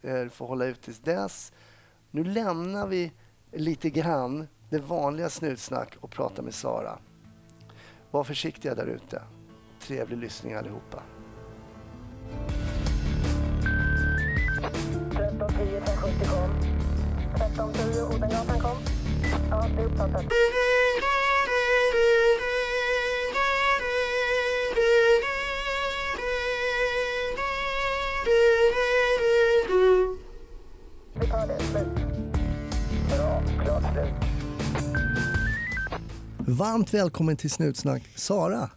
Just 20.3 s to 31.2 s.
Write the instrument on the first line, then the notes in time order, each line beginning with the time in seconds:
viola
20.30 A#4
20.52 B4
21.01 C#5
21.46 B4
21.92 A#4
22.38 B4
23.34 C#5
23.79 B4
24.75 A#4
25.22 C#5
26.17 B4
27.36 C#5
28.25 A#4
28.72 B4
29.19 A#4
29.67 F#4